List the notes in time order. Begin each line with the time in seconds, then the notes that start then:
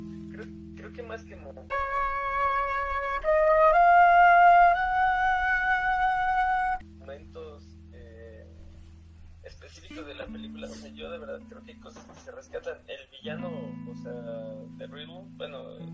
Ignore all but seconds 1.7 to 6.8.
1.70 C#5
3.23 D#5
3.72 F5
4.74 F#5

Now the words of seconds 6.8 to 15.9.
momentos específicos de la película, o sea, yo de verdad creo que hay cosas que se rescatan. El villano, o sea, de Riddle, bueno,